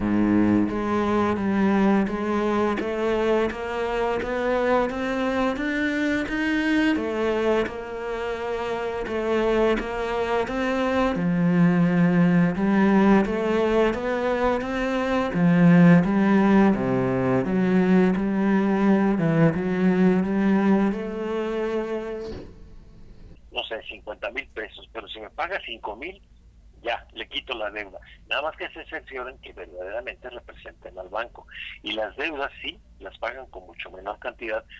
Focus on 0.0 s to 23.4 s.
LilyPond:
\new Staff \with { instrumentName = "cello" } { \time 4/4 \tempo 4 = 86 gis,4 gis4 g4 gis4 | a4 ais4 b4 c'4 | d'4 dis'4 a4 ais4~ | ais4 a4 ais4 c'4 |
f2 g4 a4 | b4 c'4 f4 g4 | c4 fis4 g4. e8 | fis4 g4 a2 | }